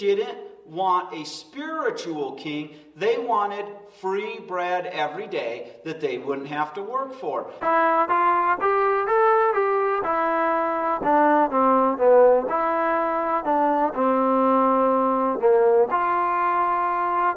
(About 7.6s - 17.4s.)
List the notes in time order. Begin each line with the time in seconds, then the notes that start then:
7.61 E4
8.08 F4
8.60 G4
9.07 A4
9.53 G4
10.03 E4
11.03 D4
11.50 C4
11.97 B3
12.49 E4
13.44 D4
13.94 C4
15.39 A#3
15.90 F4